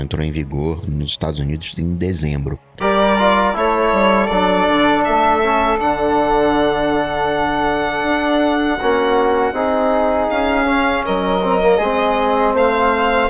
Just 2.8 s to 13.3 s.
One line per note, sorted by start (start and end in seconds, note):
2.80 3.55 G3
2.80 3.17 G4
2.80 3.55 A#4
2.80 3.55 D5
3.18 3.53 F4
3.53 3.92 A3
3.53 4.28 E4
3.53 8.77 A4
3.53 4.27 C#5
3.92 4.29 G3
4.27 4.68 F#3
4.27 5.42 D4
4.27 5.02 D5
4.68 5.05 D3
5.04 5.80 A3
5.04 5.79 E5
5.42 5.79 C#4
5.79 8.03 D3
5.79 8.79 D4
5.79 10.29 F#5
8.03 8.78 D4
8.77 9.52 A#3
8.77 9.53 C#4
8.77 9.52 F#4
9.52 10.27 C4
9.52 10.65 D#4
9.52 11.04 G#4
10.29 11.05 C#4
10.29 11.04 F5
10.65 11.40 C#4
11.05 11.79 F#3
11.05 11.77 A#4
11.05 12.55 D#5
11.42 11.61 C4
11.61 11.79 A#3
11.77 12.53 G#3
11.77 13.29 C4
11.77 12.52 G#4
12.53 13.28 A3
12.53 13.29 C5
12.53 13.29 F5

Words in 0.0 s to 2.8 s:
Entrou em vigor nos Estados Unidos em dezembro.